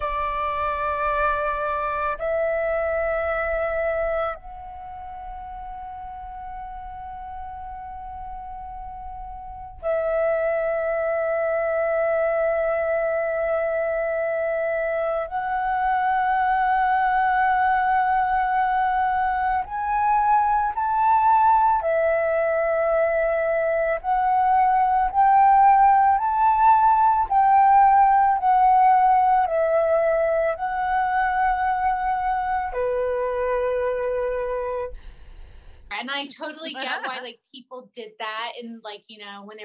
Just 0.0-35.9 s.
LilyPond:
\new Staff \with { instrumentName = "flute" } { \time 4/4 \tempo 4 = 55 d''2 e''2 | fis''1~ | fis''4 e''2.~ | e''2 fis''2~ |
fis''2 gis''4 a''4 | e''2 fis''4 g''4 | a''4 g''4 fis''4 e''4 | fis''2 b'2 | }